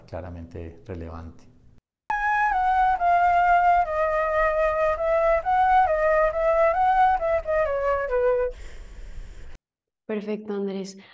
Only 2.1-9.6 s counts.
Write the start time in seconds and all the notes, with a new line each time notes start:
2.10 G#5
2.52 F#5
2.98 F5
3.85 D#5
4.97 E5
5.43 F#5
5.86 D#5
6.32 E5
6.73 F#5
7.19 E5
7.45 D#5
7.65 C#5
8.08 B4